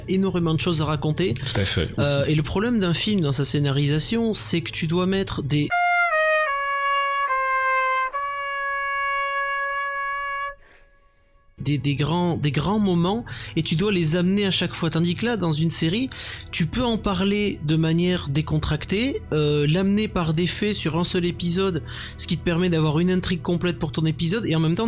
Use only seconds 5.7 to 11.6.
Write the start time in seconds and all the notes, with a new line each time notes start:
5.70 F5
6.11 D#5
6.46 C#5
7.28 C5
8.13 C#5